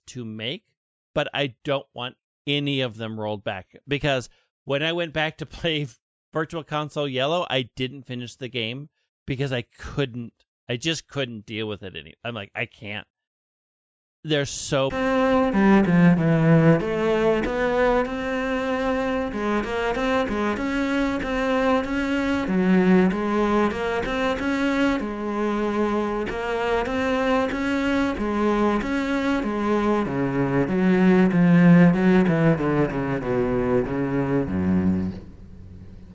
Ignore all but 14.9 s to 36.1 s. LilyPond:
\new Staff \with { instrumentName = "cello" } { \time 4/4 \tempo 4 = 95 c'4 g8 f8 e4 a4 | b4 c'2 gis8 ais8 | c'8 gis8 cis'4 c'4 cis'4 | fis4 gis4 ais8 c'8 cis'4 |
gis2 ais4 c'4 | cis'4 gis4 cis'4 gis4 | cis4 fis4 f4 fis8 e8 | d8 cis8 b,4 cis4 fis,4 | }